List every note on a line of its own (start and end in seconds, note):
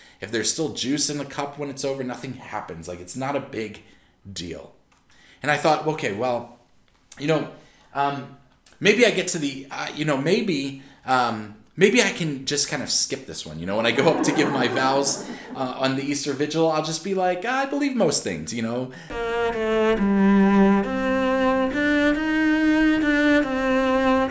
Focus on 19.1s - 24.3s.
19.10 19.53 A#3
19.53 19.97 A3
19.98 20.84 G3
20.84 21.71 C4
21.73 22.15 D4
22.15 23.01 D#4
23.01 23.43 D4
23.43 24.30 C4